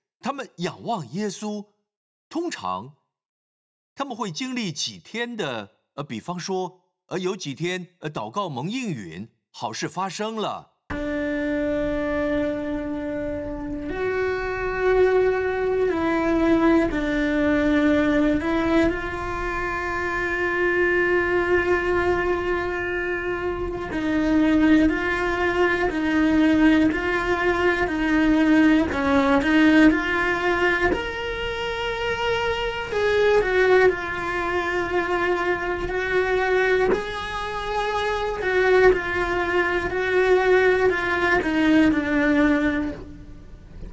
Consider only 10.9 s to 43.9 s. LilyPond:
\new Staff \with { instrumentName = "cello" } { \time 4/4 \tempo 4 = 60 d'2. fis'4~ | fis'4 e'4 d'4. e'8 | f'1~ | f'4 dis'4 f'4 dis'4 |
f'4 dis'4 cis'8 dis'8 f'4 | ais'2 gis'8 fis'8 f'4~ | f'4 fis'4 gis'4. fis'8 | f'4 fis'4 f'8 dis'8 d'4 | }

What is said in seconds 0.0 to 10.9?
他们仰望耶稣，通常他们会经历几天的，呃，比方说，呃，有几天，呃，祷告蒙应允，好事发生了。